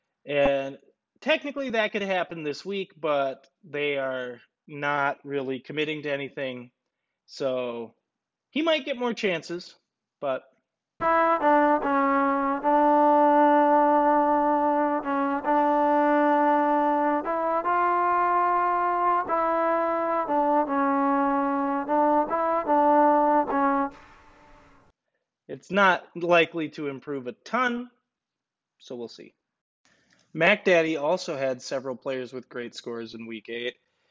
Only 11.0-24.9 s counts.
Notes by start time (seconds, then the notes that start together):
11.00 E4
11.40 D4
11.82 C#4
12.62 D4
15.03 C#4
15.44 D4
17.24 E4
17.64 F4
19.28 E4
20.27 D4
20.66 C#4
21.86 D4
22.29 E4
22.66 D4
23.50 C#4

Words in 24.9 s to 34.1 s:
it's not likely to improve a ton, so we'll see. Mac Daddy also had several players with great scores in week eight.